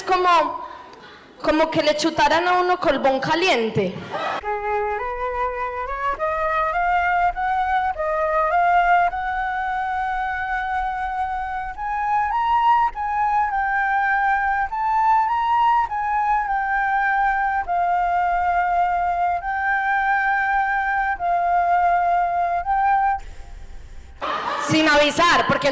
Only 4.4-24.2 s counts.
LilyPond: \new Staff \with { instrumentName = "flute" } { \time 4/4 \tempo 4 = 102 gis'4 b'4. cis''8 dis''4 | f''4 fis''4 dis''4 f''4 | fis''1~ | fis''8 gis''4 ais''4 gis''4 g''8~ |
g''4. a''4 ais''4 gis''8~ | gis''8 g''2 f''4.~ | f''4. g''2~ g''8~ | g''8 f''2~ f''8 g''4 | }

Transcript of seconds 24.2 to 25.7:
Sin avisar, porque